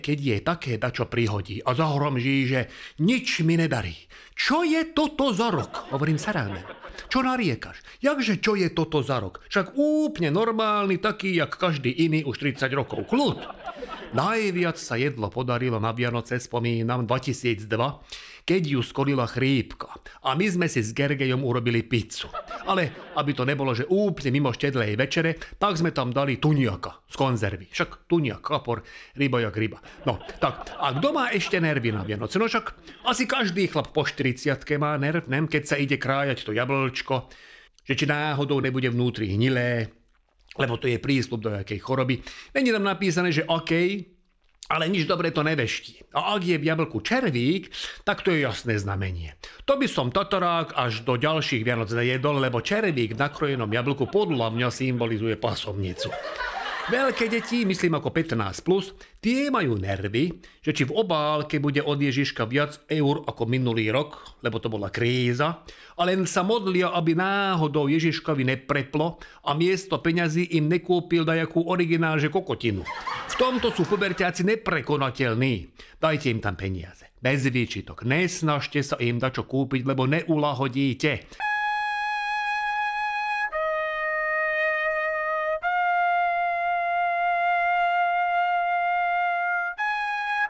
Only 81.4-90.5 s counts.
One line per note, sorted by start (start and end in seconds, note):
81.40 83.49 G#5
83.51 85.61 D#5
85.62 89.77 F5
89.77 90.47 G#5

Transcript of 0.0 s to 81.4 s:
keď je také dačo prihodí a zahromží, že nič mi nedarí. Čo je toto za rok? Hovorím sa ráme. Čo nariekaš? Jakže čo je toto za rok? Však úplne normálny, taký, jak každý iný už 30 rokov. Kľud. Najviac sa jedlo podarilo na Vianoce, spomínam, 2002, keď ju skolila chrípka. A my sme si s Gergejom urobili pizzu. Ale aby to nebolo, že úplne mimo štedlej večere, tak sme tam dali tuniaka z konzervy. Však tuniak, kapor, ryba jak ryba. No, tak, a kto má ešte nervy na Vianoce? No však asi každý chlap po 40 má nerv, nem, keď sa ide krájať to jablčko, že či náhodou nebude vnútri hnilé, lebo to je prísľub do jakej choroby. Není tam napísané, že OK, ale nič dobre to neveští. A ak je v jablku červík, tak to je jasné znamenie. To by som tatarák až do ďalších Vianoc nejedol, lebo červík v nakrojenom jablku podľa mňa symbolizuje pasomnicu. Veľké deti, myslím ako 15+, plus, tie majú nervy, že či v obálke bude od Ježiška viac eur ako minulý rok, lebo to bola kríza, a len sa modlia, aby náhodou Ježiškovi nepreplo a miesto peňazí im nekúpil dajakú originál, že kokotinu. Tomto sú puberťáci neprekonateľní. Dajte im tam peniaze. Bez výčitok. Nesnažte sa im dačo kúpiť, lebo neulahodíte.